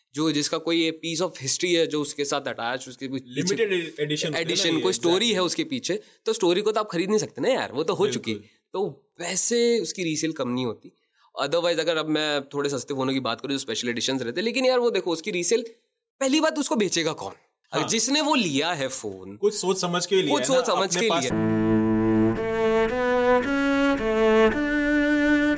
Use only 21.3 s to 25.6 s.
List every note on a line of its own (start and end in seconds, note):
21.30 22.36 A2
22.36 22.89 A3
22.89 23.42 B3
23.44 23.97 C#4
23.98 24.51 A3
24.52 25.57 D4